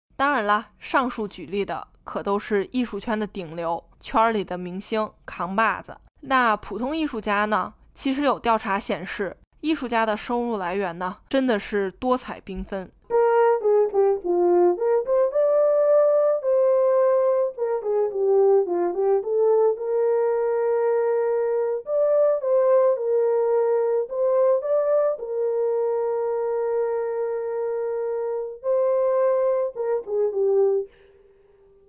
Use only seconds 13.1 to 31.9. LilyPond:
\new Staff \with { instrumentName = "horn" } { \time 4/4 \tempo 4 = 108 ais'4 gis'8 g'8 f'4 ais'8 c''8 | d''2 c''2 | ais'8 gis'8 g'4 f'8 g'8 a'4 | ais'2.~ ais'8. d''16~ |
d''8. c''4 ais'2 c''16~ | c''8. d''4 ais'2~ ais'16~ | ais'1 | c''2 ais'8 gis'8 g'4 | }